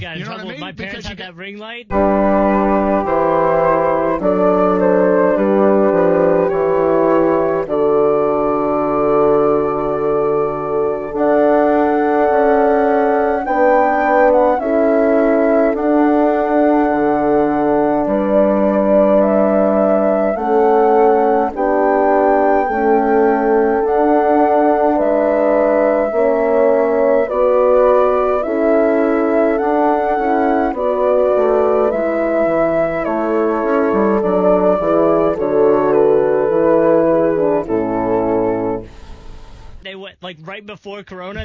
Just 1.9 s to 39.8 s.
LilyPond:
<<
  \new Staff \with { instrumentName = "flute" } { \time 4/4 \tempo 4 = 52 b'4 c''4 d''8 c''8 b'4 | cis''4 d''2. | fis''2 g''8. fis''16 e''4 | fis''2 d''4 e''4 |
fis''4 g''2 fis''4 | e''2 d''4 e''4 | fis''4 d''4 e''4 cis''4 | d''4 cis''8 b'4. a'4 | }
  \new Staff \with { instrumentName = "horn" } { \time 4/4 g'2 a'4 g'4~ | g'4 a'2. | d''2 b'4 a'4~ | a'2 b'2 |
a'4 g'4 a'2 | b'4 cis''4 b'4 a'4~ | a'4 b'2 a'4~ | a'8 gis'8 a'4. gis'8 e'4 | }
  \new Staff \with { instrumentName = "horn" } { \time 4/4 d'4 e'4 d'2 | e'4 fis'2. | a'2 d'4 e'4 | d'1 |
cis'4 d'4 a4 d'4~ | d'4 cis'4 fis'4 e'4 | d'8 e'8 fis'4 e'2 | d'8 e'8 fis'4 e'8. d'16 cis'4 | }
  \new Staff \with { instrumentName = "bassoon" } { \time 4/4 g4 e4 fis4 g8 f8 | e4 d2. | d'4 cis'4 b4 cis'4 | d'4 d4 g2 |
a4 b4 cis'4 d'4 | gis4 ais4 b4 cis'4 | d'8 cis'8 b8 a8 gis8 e8 a8 cis'16 g16 | fis8 e8 d4 e4 a,4 | }
>>